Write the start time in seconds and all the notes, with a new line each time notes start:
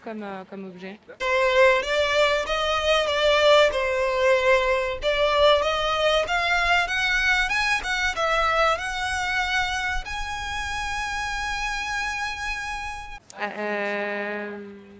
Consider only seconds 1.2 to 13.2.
1.20 C5
1.82 D5
2.46 D#5
3.06 D5
3.72 C5
5.02 D5
5.62 D#5
6.27 F5
6.87 F#5
7.49 G#5
7.83 F#5
8.15 E5
8.78 F#5
10.05 G#5